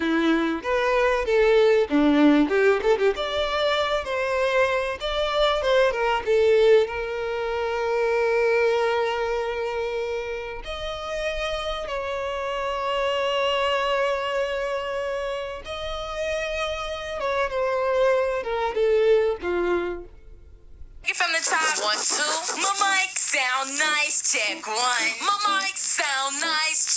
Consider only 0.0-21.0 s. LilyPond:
\new Staff \with { instrumentName = "violin" } { \time 4/4 \tempo 4 = 96 e'4 b'4 a'4 d'4 | g'8 a'16 g'16 d''4. c''4. | d''4 c''8 ais'8 a'4 ais'4~ | ais'1~ |
ais'4 dis''2 cis''4~ | cis''1~ | cis''4 dis''2~ dis''8 cis''8 | c''4. ais'8 a'4 f'4 | }